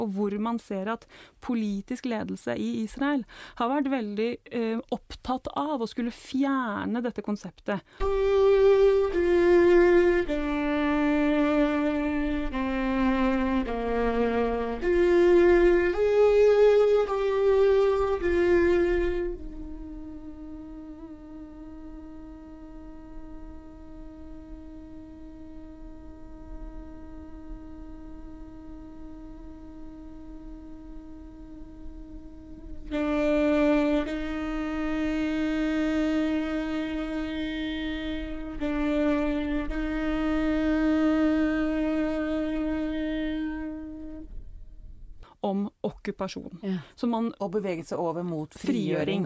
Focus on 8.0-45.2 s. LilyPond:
\new Staff \with { instrumentName = "viola" } { \time 4/4 \tempo 4 = 53 g'4 f'4 d'2 | c'4 ais4 f'4 gis'4 | g'4 f'4 dis'2~ | dis'1~ |
dis'1~ | dis'2 d'4 dis'4~ | dis'2. d'4 | dis'1 | }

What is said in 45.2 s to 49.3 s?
om okkupasjon. Ja. Så man Og beveget seg over mot frigjøring.